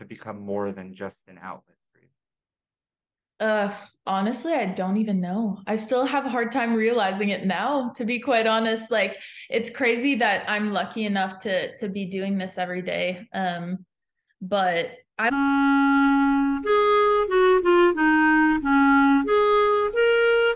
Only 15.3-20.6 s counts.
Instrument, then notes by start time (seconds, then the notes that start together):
clarinet
15.30 C#4
16.63 G#4
17.27 F#4
17.61 F4
17.93 D#4
18.61 C#4
19.24 G#4
19.93 A#4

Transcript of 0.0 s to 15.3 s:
could become more than just an outlet for you? Uh honestly, I don't even know. I still have a hard time realizing it now, to be quite honest. Like it's crazy that I'm lucky enough to to be doing this every day. Um but I